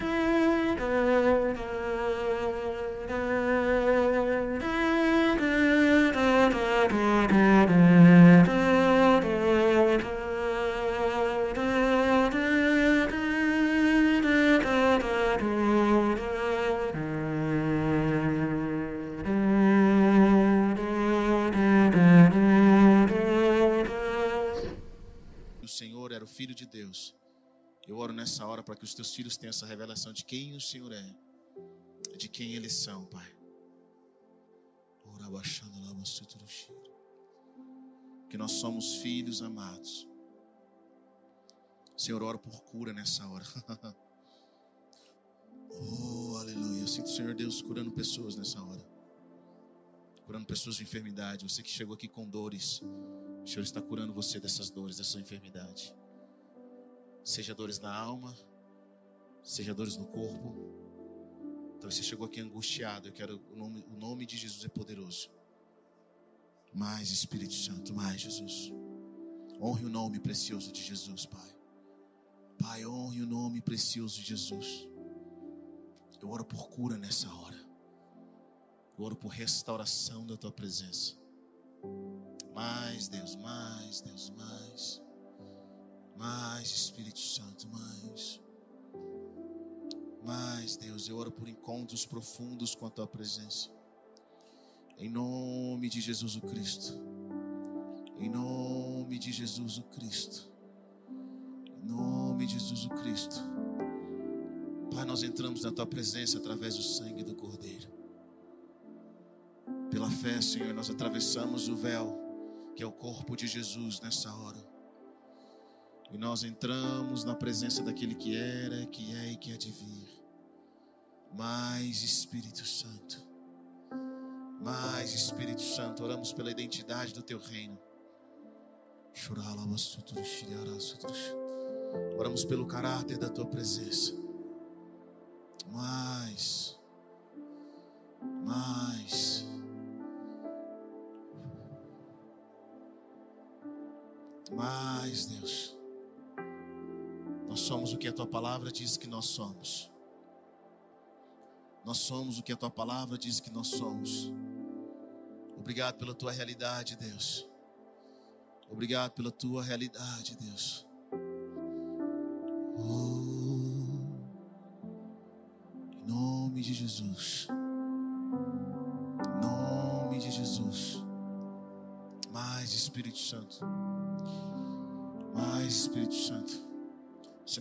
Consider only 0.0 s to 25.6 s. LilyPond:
\new Staff \with { instrumentName = "cello" } { \time 4/4 \tempo 4 = 78 e'4 b4 ais2 | b2 e'4 d'4 | c'8 ais8 gis8 g8 f4 c'4 | a4 ais2 c'4 |
d'4 dis'4. d'8 c'8 ais8 | gis4 ais4 dis2~ | dis4 g2 gis4 | g8 f8 g4 a4 ais4 | }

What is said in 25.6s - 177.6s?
o Senhor era o Filho de Deus. Eu oro nessa hora para que os teus filhos tenham essa revelação de quem o Senhor é, de quem eles são, Pai. Que nós somos filhos amados. Senhor, oro por cura nessa hora. oh, aleluia. Eu sinto o Senhor Deus curando pessoas nessa hora. Curando pessoas de enfermidade. Você que chegou aqui com dores. O Senhor está curando você dessas dores, dessa enfermidade. Seja dores na alma, seja dores no corpo. Então você chegou aqui angustiado. Eu quero o nome, o nome de Jesus é poderoso. Mais Espírito Santo, mais Jesus. Honre o nome precioso de Jesus, Pai. Pai, honre o nome precioso de Jesus. Eu oro por cura nessa hora. Eu oro por restauração da tua presença. Mais, Deus, mais, Deus, mais. Mais, Espírito Santo. Mais, Deus, eu oro por encontros profundos com a tua presença. Em nome de Jesus o Cristo. Em nome de Jesus o Cristo. Em nome de Jesus o Cristo. Pai, nós entramos na tua presença através do sangue do Cordeiro. Pela fé, Senhor, nós atravessamos o véu, que é o corpo de Jesus nessa hora. E nós entramos na presença daquele que era, que é e que há de vir. Mais Espírito Santo. Mais Espírito Santo, oramos pela identidade do teu reino. Oramos pelo caráter da tua presença. Mais, mais. Mais, Deus. Nós somos o que a tua palavra diz que nós somos. Nós somos o que a tua palavra diz que nós somos. Obrigado pela tua realidade, Deus. Obrigado pela tua realidade, Deus. Oh, em nome de Jesus. Em nome de Jesus. Mais Espírito Santo. Mais Espírito Santo. Se